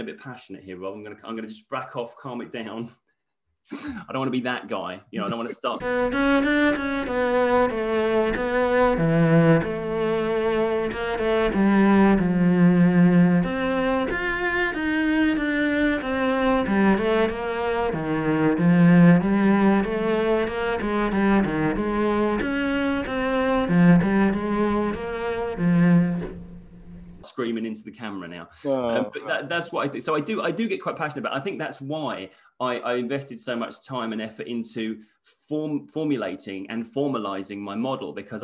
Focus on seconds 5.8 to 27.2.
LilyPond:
\new Staff \with { instrumentName = "cello" } { \time 4/4 \tempo 4 = 94 b8 cis'8 d'8 cis'8 b4 a4 | b4 e4 a2 | ais8 a8 g4 f2 | c'4 f'4 dis'4 d'4 |
c'4 g8 a8 ais4 dis4 | f4 g4 a4 ais8 gis8 | g8 dis8 gis4 cis'4 c'4 | f8 g8 gis4 ais4 f4 | }